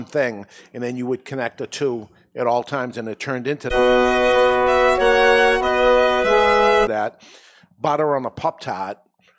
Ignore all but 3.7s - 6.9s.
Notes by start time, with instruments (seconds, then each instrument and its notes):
3.70 bassoon B2, saxophone F#4, clarinet B4, violin D#5
4.33 bassoon B3
4.66 violin E5
4.96 bassoon A#3, clarinet C#5, violin F#5
5.59 bassoon B3, clarinet B4, violin D#5
6.23 bassoon G#3, saxophone G#4, violin E5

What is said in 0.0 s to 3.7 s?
thing and then you would connect the two at all times, and it turned into